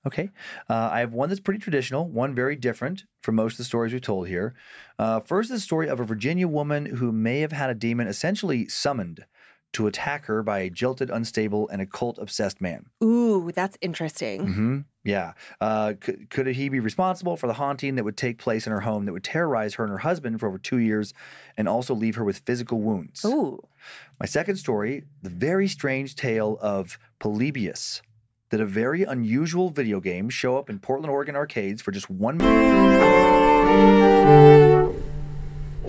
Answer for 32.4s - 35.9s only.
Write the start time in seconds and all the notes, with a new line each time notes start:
32.40 A3 C4 E4 C5
32.70 G3
33.00 F#3 D4 A4
33.65 G3 A#4
33.99 G4
34.24 D3 A4
34.57 F#4